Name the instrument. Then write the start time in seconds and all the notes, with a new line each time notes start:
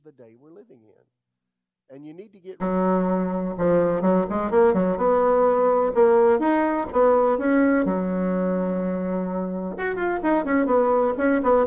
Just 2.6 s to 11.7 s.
bassoon
2.60 F#3
3.58 F3
4.01 F#3
4.29 G#3
4.50 A#3
4.73 F#3
4.97 B3
5.94 A#3
6.39 D#4
6.92 B3
7.37 C#4
7.85 F#3
9.77 F#4
9.95 F4
10.23 D#4
10.44 C#4
10.65 B3
11.17 C#4
11.42 B3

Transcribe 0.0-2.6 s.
the day we're living in. And you need to get